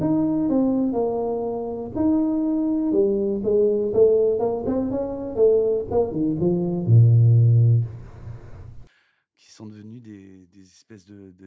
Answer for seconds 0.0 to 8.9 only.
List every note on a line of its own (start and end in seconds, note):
0.00 0.49 D#4
0.49 0.93 C4
0.93 1.91 A#3
1.95 2.92 D#4
2.92 3.41 G3
3.43 3.93 G#3
3.93 4.39 A3
4.39 4.64 A#3
4.66 4.90 C4
4.90 5.35 C#4
5.35 5.85 A3
5.91 6.11 A#3
6.11 6.36 D#3
6.40 6.86 F3
6.86 7.85 A#2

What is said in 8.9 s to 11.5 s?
qui sont devenues des, espèces de,